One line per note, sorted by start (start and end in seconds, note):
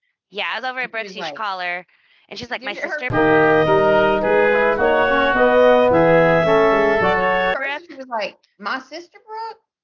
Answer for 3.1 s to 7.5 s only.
3.10 3.66 D#3
3.10 3.66 A#3
3.10 3.65 G4
3.10 4.21 D#5
3.65 4.22 G3
3.65 4.50 D#4
3.65 4.21 A#4
4.21 4.78 G#3
4.21 4.76 G#4
4.21 4.77 B4
4.53 4.79 E4
4.76 5.33 A#3
4.76 5.07 D#4
4.76 5.87 F#4
4.76 5.34 C#5
5.07 5.35 C#4
5.33 5.88 B3
5.33 6.44 B3
5.33 5.90 D#5
5.90 6.44 E3
5.90 6.46 G#4
5.90 7.01 E5
6.44 6.71 A3
6.44 6.99 C#4
6.44 7.54 A4
6.71 6.99 G#3
6.99 7.54 F#3
6.99 7.54 F#4
6.99 7.15 D5
7.16 7.54 C#5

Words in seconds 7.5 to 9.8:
Brooke? She was like my sister Brooke.